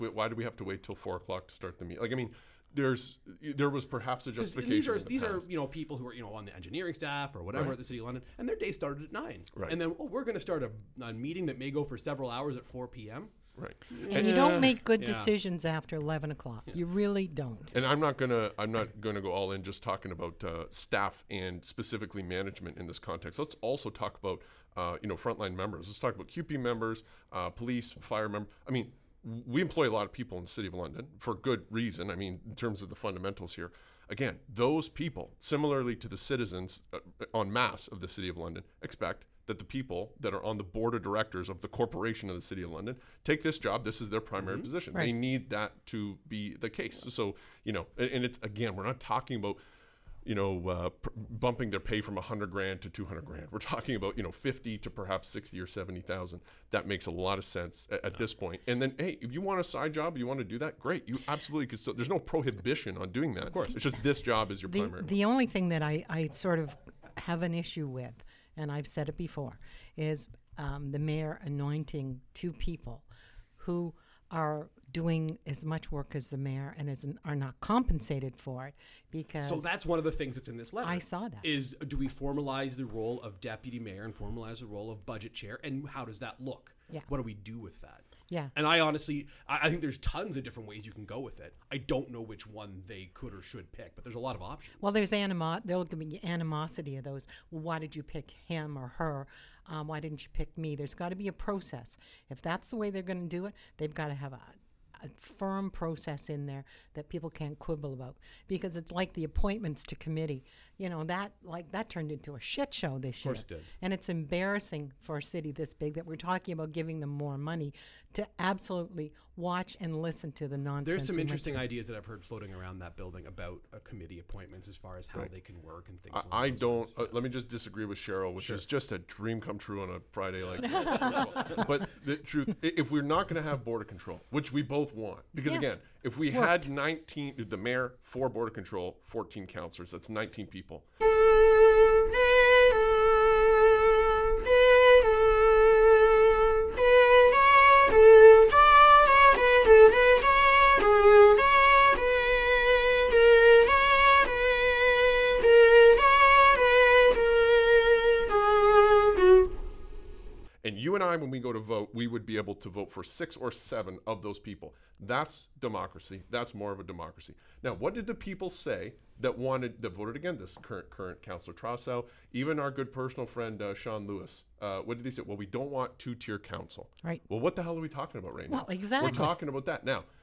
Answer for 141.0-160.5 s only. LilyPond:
\new Staff \with { instrumentName = "viola" } { \time 4/4 \tempo 4 = 104 a'2 b'4 a'4~ | a'2 b'4 a'4~ | a'2 b'4 cis''4 | a'4 d''4 cis''8 b'8 a'8 b'8 |
cis''4 gis'4 cis''4 b'4~ | b'4 ais'4 cis''4 b'4~ | b'4 ais'4 cis''4 b'4 | ais'2 gis'4. fis'8 | }